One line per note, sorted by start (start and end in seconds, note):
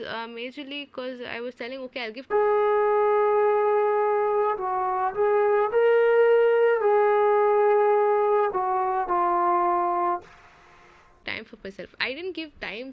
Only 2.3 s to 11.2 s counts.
2.30 4.56 G#4
4.57 5.14 F#4
5.14 5.70 G#4
5.72 6.80 A#4
6.80 8.50 G#4
8.53 9.08 F#4
9.08 10.21 F4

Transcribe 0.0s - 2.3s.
uh, majorly because I was telling okay I'll give